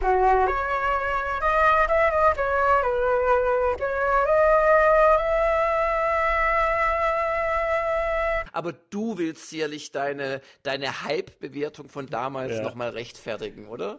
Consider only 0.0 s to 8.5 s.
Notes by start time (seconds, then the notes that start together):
0.01 F#4
0.46 C#5
1.40 D#5
1.87 E5
2.10 D#5
2.36 C#5
2.82 B4
3.79 C#5
4.25 D#5
5.17 E5